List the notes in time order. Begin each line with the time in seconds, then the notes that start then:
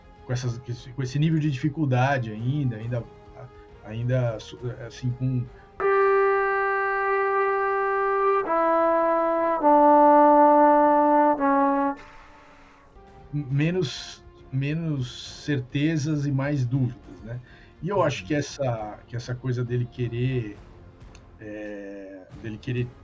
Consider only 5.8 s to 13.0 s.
5.80 G4
8.46 E4
9.60 D4
11.37 C#4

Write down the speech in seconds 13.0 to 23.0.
menos, menos certezas e mais dúvidas, né? E eu acho que essa, que essa coisa dele querer, é, dele querer